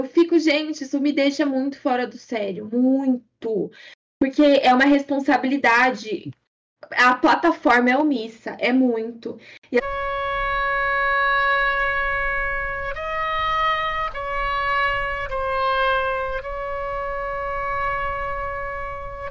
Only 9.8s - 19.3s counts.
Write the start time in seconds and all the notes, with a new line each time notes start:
9.80 C#5
12.94 D#5
14.13 C#5
15.29 C5
16.42 C#5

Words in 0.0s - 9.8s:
fico, gente, isso me deixa muito fora do sério, muito. Porque é uma responsabilidade. A plataforma é omissa, é muito. E